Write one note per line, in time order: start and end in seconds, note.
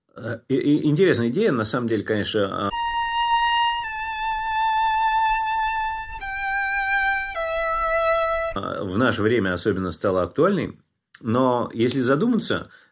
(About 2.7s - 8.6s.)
2.70 3.83 A#5
3.83 6.19 A5
6.20 7.35 G5
7.35 8.52 E5